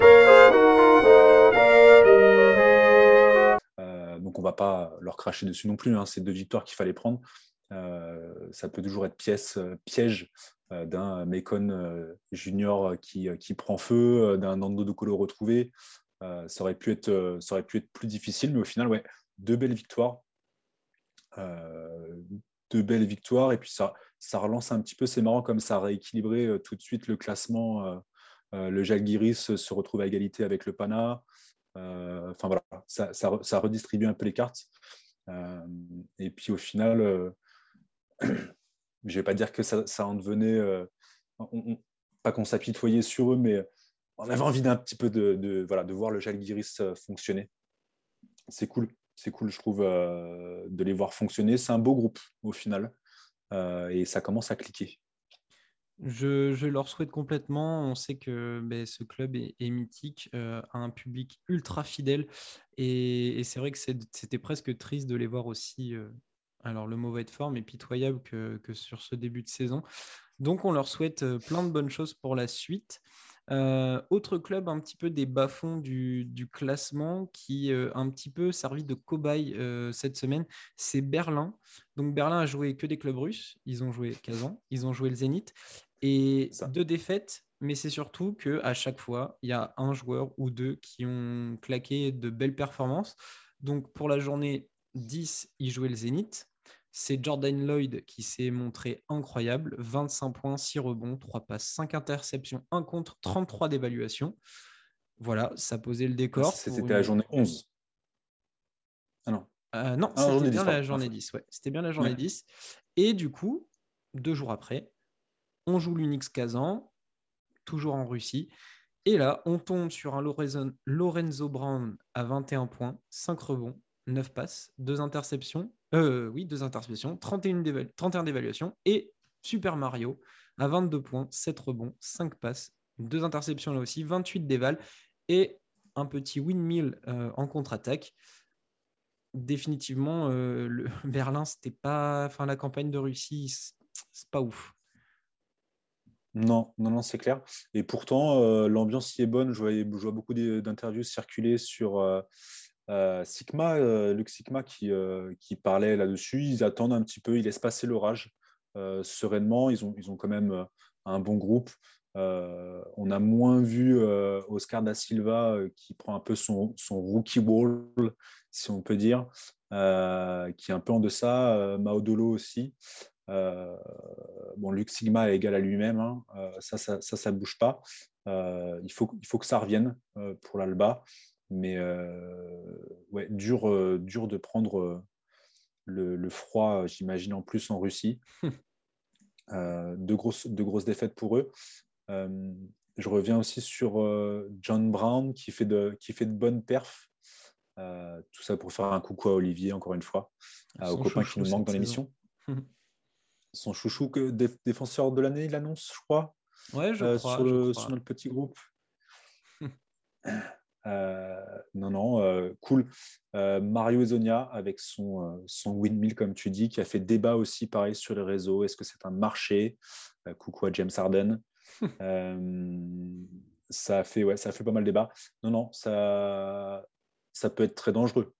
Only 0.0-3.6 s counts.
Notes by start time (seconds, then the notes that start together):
0.00 A#3 A#4 C#5 F5
0.25 G#4 C5
0.50 D#4 F#4 A#4 F#5
0.77 F4
1.02 A3 D#4 C5
1.51 A#3 A#4 D5 F5
2.04 G3 D#5
2.34 C#5
2.54 G#3 G#4 C5
3.34 F#4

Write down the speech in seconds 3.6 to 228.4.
donc, on ne va pas leur cracher dessus non plus. Hein, c'est deux victoires qu'il fallait prendre. ça peut toujours être pièce, piège d'un Mekon junior qui, qui prend feu, d'un Nando de Colo retrouvé, euh, ça, aurait pu être, euh, ça aurait pu être plus difficile, mais au final, ouais, deux belles victoires. Euh, deux belles victoires, et puis ça, ça relance un petit peu, c'est marrant comme ça a rééquilibré tout de suite le classement. le Jalgiris se retrouve à égalité avec le Pana. Enfin voilà, ça, ça, redistribue un peu les cartes. et puis au final, je ne vais pas dire que ça, en devenait, pas qu'on s'apitoyait sur eux, mais on avait envie d'un petit peu de, voilà, de voir le Jalgiris euh, fonctionner. C'est cool, c'est cool, je trouve, euh, de les voir fonctionner. C'est un beau groupe au final euh, et ça commence à cliquer. Je, leur souhaite complètement. On sait que ben, ce club est, mythique, a un public ultra fidèle et, c'est vrai que c'était presque triste de les voir aussi. alors, le mauvais de forme est pitoyable que, que, sur ce début de saison. Donc, on leur souhaite plein de bonnes choses pour la suite. Euh, autre club un petit peu des bas-fonds du, classement qui a euh, un petit peu servi de cobaye euh, cette semaine, c'est Berlin. Donc Berlin a joué que des clubs russes. Ils ont joué Kazan, ils ont joué le Zénith. Et deux défaites, mais c'est surtout que à chaque fois, il y a un joueur ou deux qui ont claqué de belles performances. Donc pour la journée 10, il jouait le Zénith. C'est Jordan Lloyd qui s'est montré incroyable. 25 points, 6 rebonds, 3 passes, 5 interceptions, 1 contre, 33 d'évaluation. Voilà, ça posait le décor. C'était la journée 11. Ah non. Euh, non, ah, c'était bien, la journée 10. C'était bien la journée 10. Et du coup, deux jours après, on joue l'Unix Kazan, toujours en Russie. Et là, on tombe sur un Lorenzo Brown à 21 points, 5 rebonds, 9 passes, 2 interceptions. Euh, oui, 2 interceptions, 31 d'évaluation. Et Super Mario à 22 points, 7 rebonds, 5 passes, 2 interceptions là aussi, 28 d'éval. Et un petit windmill euh, en contre-attaque définitivement, euh, le Berlin, c'était pas. Enfin, la campagne de Russie, c'est pas ouf. Non, non, non, c'est clair. Et pourtant, l'ambiance y est bonne. Je vois, je vois beaucoup d'interviews circuler sur euh, Sigma, Luc Sigma qui, qui parlait là-dessus. Ils attendent un petit peu, ils laissent passer l'orage sereinement. Ils ont, ils ont quand même un bon groupe. on a moins vu Oscar da Silva qui prend un peu son, rookie wall si on peut dire, euh, qui est un peu en deçà. Euh, Maodolo aussi. Euh, bon, Luc Sigma est égal à lui-même, hein. ça, ça, ça, bouge pas. il, faut, il faut que ça revienne pour l'Alba, mais ouais, dur, dur de prendre le, froid, j'imagine en plus en Russie. de, grosses, de grosses défaites pour eux. je reviens aussi sur John Brown qui fait de, qui fait de bonnes perfs euh, tout ça pour faire un coucou à Olivier, encore une fois, euh, aux copains qui nous manquent dans l'émission. Son chouchou, que défenseur de l'année, il annonce, je crois. Ouais, je euh, crois, sur, notre petit groupe. non, non, cool. Mario Ezonia avec son, son windmill, comme tu dis, qui a fait débat aussi, pareil, sur les réseaux. Est-ce que c'est un marché? Coucou à James Harden. ça, a fait, ouais, ça a fait pas mal débat. Non, non, ça, ça peut être très dangereux.